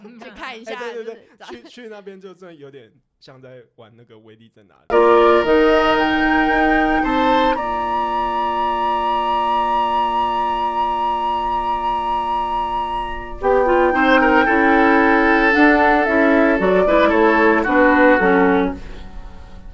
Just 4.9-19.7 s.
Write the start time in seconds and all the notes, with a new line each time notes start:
4.90 A#3 F4 A#4 D5
5.43 D#3 D#4 D#5
5.98 G5
6.48 D#4
7.03 C4 C5 A5
7.54 A#3 F4 D5 A#5
13.41 B3 G4 G5
13.65 F4
13.92 C4 D#4 C5
14.21 A#4
14.45 C#4 E4 A4
15.51 D4 F#5
16.04 C#4 E4 E5
16.58 F#3 F#4 D5
16.86 G#3 E4 B4
17.09 A3 A4 C#5
17.63 B3 D4 F#4 B4
18.18 F#3 C#4 A4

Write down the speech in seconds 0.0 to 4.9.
去看一哎，下，对对对，去去那边就真的有点像在玩那个威力在哪里。